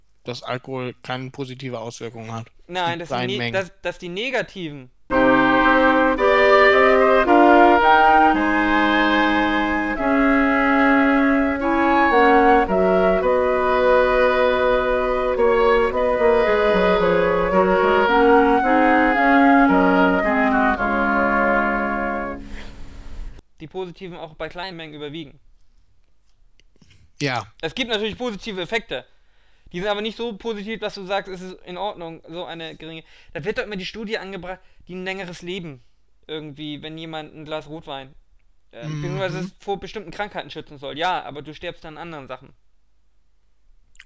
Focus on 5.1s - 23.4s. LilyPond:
<<
  \new Staff \with { instrumentName = "flute" } { \time 4/4 \tempo 4 = 111 c''2 d''4 dis''4 | f''4 g''4 gis''2~ | gis''4 e''2. | gis''4 fis''4 e''4 dis''4~ |
dis''2. cis''4 | dis''2 cis''2 | fis''2 f''4 dis''4~ | dis''4 cis''2. | }
  \new Staff \with { instrumentName = "oboe" } { \time 4/4 g'2 d''4. c''8 | ais'2 c''2~ | c''4 gis'2. | cis''2 ais'4 b'4~ |
b'2. cis''4 | b'2. ais'4~ | ais'4 gis'2 ais'4 | gis'8 fis'8 f'2. | }
  \new Staff \with { instrumentName = "clarinet" } { \time 4/4 dis'2 g'2 | f'4 dis'2.~ | dis'4 cis'2. | e'4 cis'4 fis'2~ |
fis'1~ | fis'4 gis'2 fis'4 | cis'4 dis'4 cis'2 | c'4 gis2. | }
  \new Staff \with { instrumentName = "bassoon" } { \time 4/4 c4 c'4 b4 c'4 | d'4 dis'4 gis2~ | gis4 cis'2.~ | cis'4 ais4 fis4 b4~ |
b2. ais4 | b8 ais8 gis8 fis8 f4 fis8 gis8 | ais4 c'4 cis'4 fis4 | gis4 cis2. | }
>>